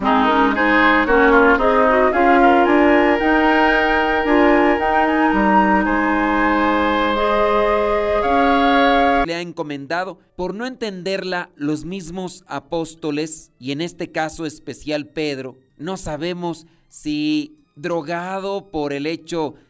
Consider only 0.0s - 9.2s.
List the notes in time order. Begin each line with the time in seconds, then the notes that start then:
0.00 G#3 C4 D#4 G#4
0.24 C#4 A#4
0.54 D#4 G#4 C5
1.05 A#3 C#4 F#4 C#5
1.31 F4
1.57 C4 D#4 G#4 D#5
1.88 F#4
2.12 C#4 F4 G#4 F5
2.42 A#4
2.64 D4 G#5
3.18 D#4 G5
4.24 D4 F4 G#5
4.78 D#4 G5
5.06 G#5
5.30 G3 A#5
5.84 G#3 C5 G#5
7.16 G#4 D#5
8.21 C#4 C#5 F5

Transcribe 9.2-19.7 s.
le ha encomendado, por no entenderla los mismos apóstoles, y en este caso especial Pedro, no sabemos si drogado por el hecho